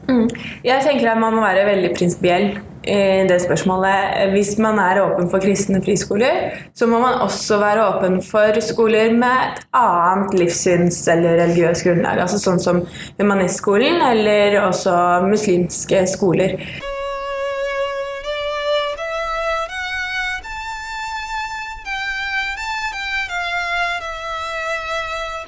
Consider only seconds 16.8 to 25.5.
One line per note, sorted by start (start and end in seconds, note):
16.80 18.23 C#5
18.23 18.95 D5
18.97 19.68 E5
19.68 20.40 F#5
20.43 21.84 A5
21.84 22.56 G5
22.56 22.92 A5
22.92 23.28 G5
23.28 24.00 F5
24.00 25.45 E5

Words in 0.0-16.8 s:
Mm. Jeg tenker at man må være veldig prinsipiell det spørsmålet. Hvis man er åpen for kristne friskoler, så må man også være åpen for skoler med et annet livssyns- eller religiøst grunnlag. Altså sånn som humanistskolen eller også muslimske skoler.